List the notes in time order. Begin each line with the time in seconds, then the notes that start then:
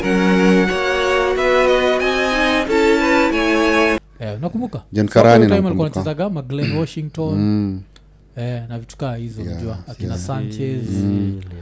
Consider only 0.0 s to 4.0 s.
0.00 F#3 C#4 A#4 F#5
0.66 A#3 F#4 C#5
1.35 B3 B4 E5
1.66 D#5
1.99 C4 D#5 G#5
2.31 D#4
2.67 C#4 E4 A4 A5
2.99 B4
3.30 A3 C#5 G#5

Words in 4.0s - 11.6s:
yeah. eh, nakumbuka John So, Karani hiyo time alikuwa namkumbuka. anachezaga maglen washington Mm. eh, na vitu kaa hizo Yeah, najua akina yeah. sanchez Mm.